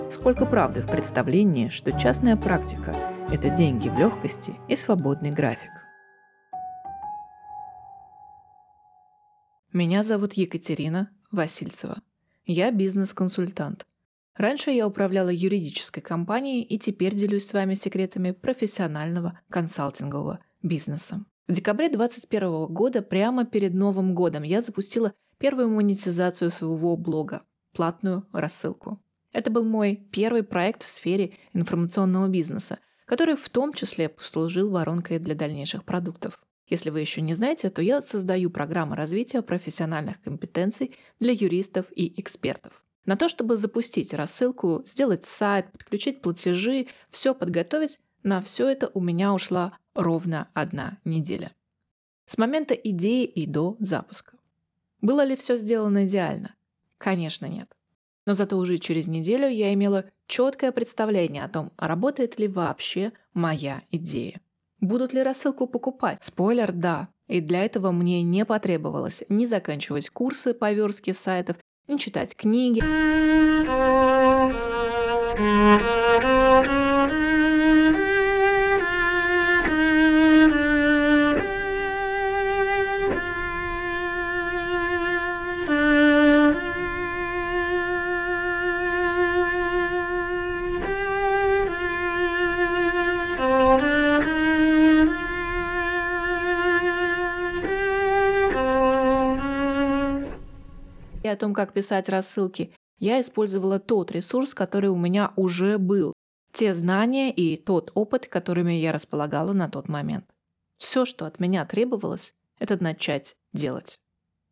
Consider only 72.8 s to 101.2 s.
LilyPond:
\new Staff \with { instrumentName = "cello" } { \time 4/4 \tempo 4 = 70 dis'4 c'4 ais4 gis8 ais8 | c'8 cis'8 dis'4 g'4 f'4 | dis'4 d'4 g'2 | f'2. d'4 |
f'1~ | f'4 g'4 f'2 | c'8 d'8 dis'4 f'2~ | f'4 g'4 c'4 cis'4 | }